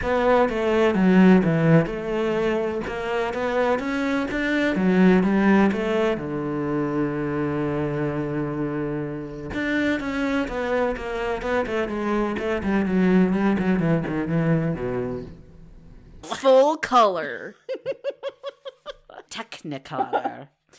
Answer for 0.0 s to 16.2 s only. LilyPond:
\new Staff \with { instrumentName = "cello" } { \time 4/4 \tempo 4 = 126 b4 a4 fis4 e4 | a2 ais4 b4 | cis'4 d'4 fis4 g4 | a4 d2.~ |
d1 | d'4 cis'4 b4 ais4 | b8 a8 gis4 a8 g8 fis4 | g8 fis8 e8 dis8 e4 b,4 | }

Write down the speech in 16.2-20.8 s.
full color. Technicolor.